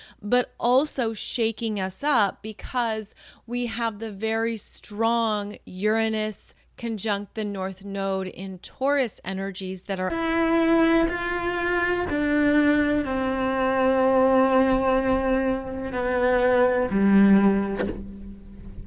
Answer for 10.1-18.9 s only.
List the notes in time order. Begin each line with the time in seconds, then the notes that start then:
10.10 E4
11.09 F4
12.09 D4
13.05 C4
15.92 B3
16.90 G3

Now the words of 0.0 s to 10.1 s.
but also shaking us up because we have the very strong Uranus conjunct the North Node in Taurus energies that are